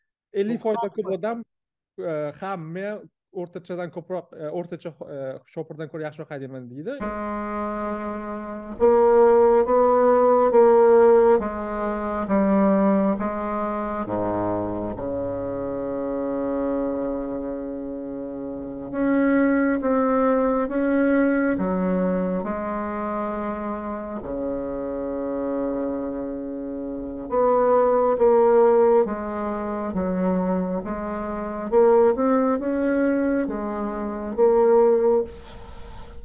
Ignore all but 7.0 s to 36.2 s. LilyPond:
\new Staff \with { instrumentName = "bassoon" } { \time 4/4 \tempo 4 = 68 gis2 ais4 b4 | ais4 gis4 g4 gis4 | gis,4 cis2.~ | cis4. cis'4 c'4 cis'8~ |
cis'8 fis4 gis2 cis8~ | cis2. b4 | ais4 gis4 fis4 gis4 | ais8 c'8 cis'4 gis4 ais4 | }